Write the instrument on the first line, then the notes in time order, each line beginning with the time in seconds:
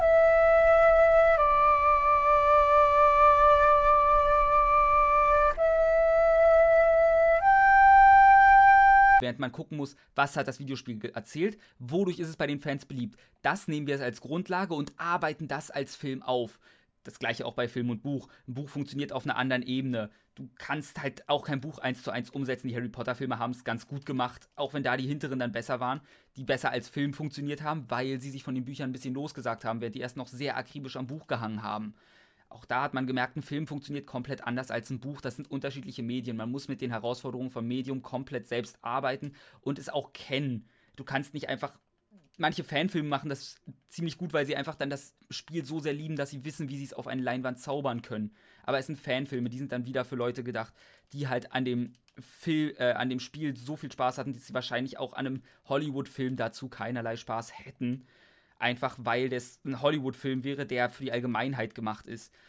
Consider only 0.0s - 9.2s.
flute
0.00 E5
1.37 D5
5.56 E5
7.40 G5